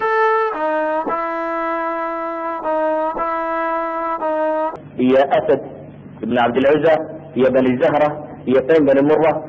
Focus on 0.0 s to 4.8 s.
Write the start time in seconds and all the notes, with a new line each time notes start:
0.00 A4
0.53 D#4
1.08 E4
2.63 D#4
3.17 E4
4.20 D#4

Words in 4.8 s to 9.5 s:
iyo asad ibn cabdilcuza iyo bani zahra iyo taym bani mura